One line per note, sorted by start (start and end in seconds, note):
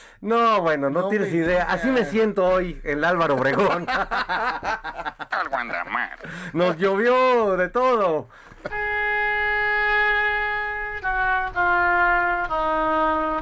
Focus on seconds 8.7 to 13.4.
8.70 11.02 G#4
11.02 11.49 F#4
11.54 12.48 F4
12.48 13.42 D#4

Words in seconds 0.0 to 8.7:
No, bueno, no, No tienes idea. Así me siento hoy el Álvaro Obregón. Algo anda mal. Nos llovió de todo.